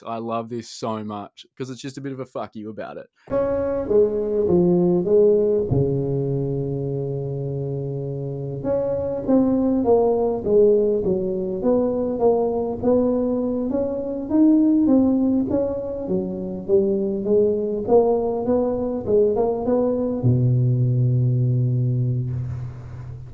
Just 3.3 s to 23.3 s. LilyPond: \new Staff \with { instrumentName = "tuba" } { \time 4/4 \tempo 4 = 101 cis'4 gis4 f4 gis4 | cis1~ | cis4 cis'4 c'4 ais4 | gis4 fis4 b4 ais4 |
b4. cis'4 dis'4 c'8~ | c'8 cis'4 fis4 g4 gis8~ | gis8 ais4 b4 gis8 ais8 b8~ | b8 b,2.~ b,8 | }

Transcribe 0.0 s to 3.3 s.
I love this so much because it's just a bit of a fuck you about it.